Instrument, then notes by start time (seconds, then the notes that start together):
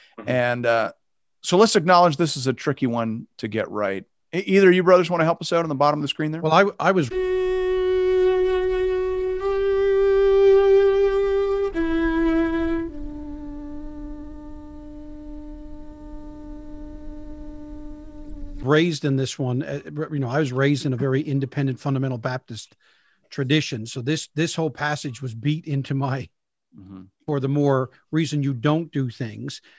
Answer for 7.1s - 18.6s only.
viola
7.11 F#4
9.40 G4
11.74 E4
12.87 D4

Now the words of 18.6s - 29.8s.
raised in this one uh, you know i was raised in a very independent fundamental baptist tradition so this this whole passage was beat into my mm-hmm. for the more reason you don't do things